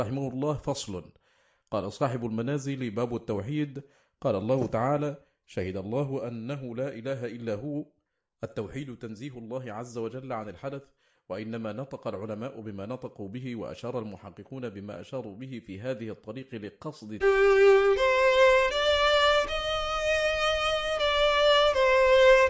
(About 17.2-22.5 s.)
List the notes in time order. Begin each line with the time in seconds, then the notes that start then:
17.20 G4
17.96 C5
18.70 D5
19.48 D#5
20.99 D5
21.73 C5